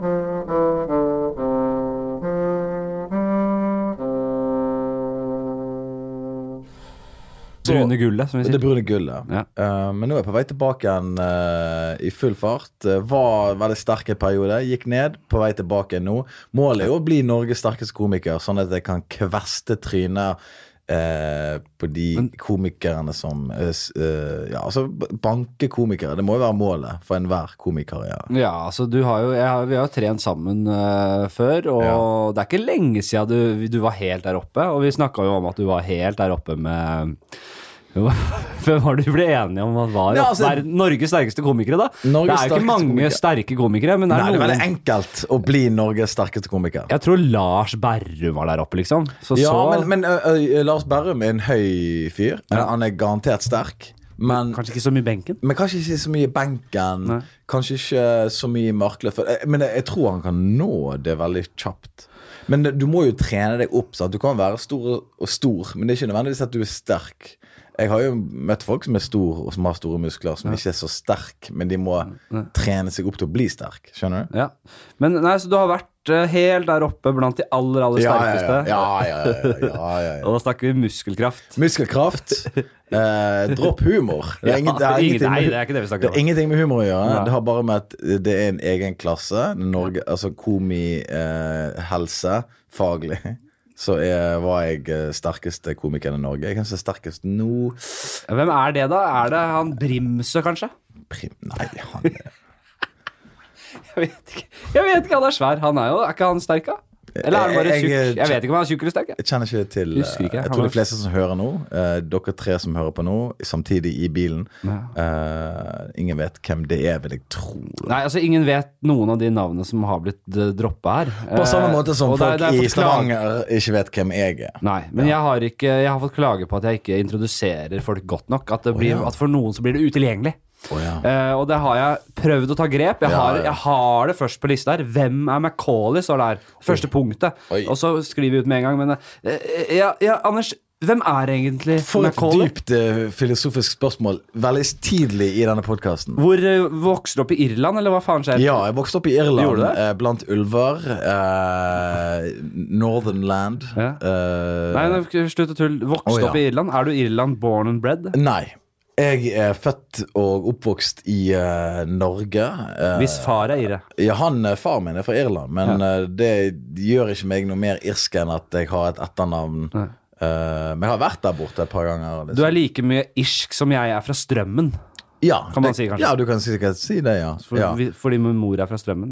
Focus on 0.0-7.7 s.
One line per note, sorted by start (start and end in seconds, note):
0.00 0.44 F3
0.47 0.86 E3
0.86 1.30 D3
1.35 2.20 C3
2.20 3.08 F3
3.09 3.96 G3
3.96 6.61 C3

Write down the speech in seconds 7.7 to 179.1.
brune gullet, som vi Det brune gullet. Ja. Uh, men nå er jeg på vei tilbake igjen uh, i full fart. Uh, var veldig sterk en periode. Gikk ned, på vei tilbake nå. Målet er jo å bli Norges sterkeste komiker, sånn at jeg kan kveste trynet eh, på de komikerne som eh, eh, Ja, altså banke komikere. Det må jo være målet for enhver komikerkarriere. Ja, altså du har jo jeg har, Vi har jo trent sammen eh, før, og det er ikke lenge siden du, du var helt der oppe. Og vi snakka jo om at du var helt der oppe med Hvem var det du ble enige om at var Ja, altså- Norges sterkeste komikere, da? Norges det er jo ikke mange komiker. sterke komikere, men det Nei, er det er veldig enkelt å bli Norges sterkeste komiker. Jeg tror Lars Berrum var der oppe, liksom. Så Ja, så men, men uh, uh, Lars Berrum er en høy fyr. Ja. Han er garantert sterk. Men Kanskje ikke så mye benken? Men kanskje ikke så mye benken. Nei. Kanskje ikke så mye markløft. Eh, Men jeg, jeg tror han kan nå det veldig kjapt. Men det- du må jo trene deg opp. Sant? Du kan være stor og stor, men det er ikke nødvendigvis at du er sterk. Jeg har jo møtt folk som er stor og som har store muskler, som ikke er så sterk, men de må trene seg opp til å bli sterk. Skjønner du? Ja. Men nei, så du har vært helt der oppe blant de aller, aller sterkeste. ja. ja, ja. Og da snakker vi muskelkraft. Muskelkraft. Eh, dropp humor. Det er, ingen, det, er ingenting nei, med, det er det det er ingenting med humor å gjøre. Det har bare med at det er en egen klasse. Norge, altså komi, eh, faglig. Så jeg, var jeg eh, sterkeste komikeren i Norge. Jeg kan se sterkest nå. Hvem er det, da? Er det han Brimsø, kanskje? Prim, nei, han Jeg vet ikke. Jeg vet ikke, Han er svær. Han er jo, er ikke han sterk, da? Eller er han bare tjukk? jeg- Jeg vet ikke om han er tjukk eller sterk. jeg. Kjenner ikke til ikke, eh, Jeg tror de fleste som hører nå, eh, dere tre som hører på nå, samtidig i bilen eh, Ingen vet hvem det er, vil jeg tro. Nei, altså Ingen vet noen av de navnene som har blitt uh, droppa her. På samme måte som uh, folk det det i Stavanger ikke vet hvem jeg er. Nei, men jeg har ikke Jeg har fått klage på at jeg ikke introduserer folk godt nok. At, det blir, ja. at for noen så blir det utilgjengelig. Ja. Eh, og det har jeg prøvd å ta grep. Jeg, Ja, har, jeg har det først på lista her. Hvem er Macauley, står det her. Første punktet. Oi. Og så skriver vi ut med en gang, men uh, ja, ja, Anders, hvem er egentlig For et dypt uh, filosofisk spørsmål. Veldig tidlig i denne podkasten. Hvor uh, vokste du opp i Irland, eller hva faen skjer? Ja, jeg vokste opp i Irland, uh, blant ulver. Northern Land. Ja. Nei, slutt å tulle. Vokste oh, ja. opp i Irland. Er du Irland born and bred? nei. Jeg er født og oppvokst i uh, Norge. Uh, Hvis far er ire? Ja, han, eh, Far min er fra Irland, men eh, det gjør ikke meg noe mer irsk enn at jeg har et etternavn. Ja. Men jeg har vært der borte et par ganger. liksom. Du er like mye irsk som jeg er fra Strømmen. ja, kan man det- si, kanskje. Ja, du kan sikkert si det, ja. For, ja. vi, fordi min mor er fra Strømmen.